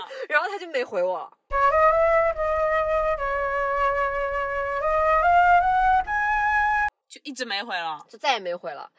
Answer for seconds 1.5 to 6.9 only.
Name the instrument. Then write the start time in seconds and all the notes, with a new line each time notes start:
flute
1.51 C#5
1.71 D#5
1.92 E5
2.34 D#5
3.17 C#5
4.81 D#5
5.22 F5
5.60 F#5
6.06 G#5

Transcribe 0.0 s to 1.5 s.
然后他就没回我，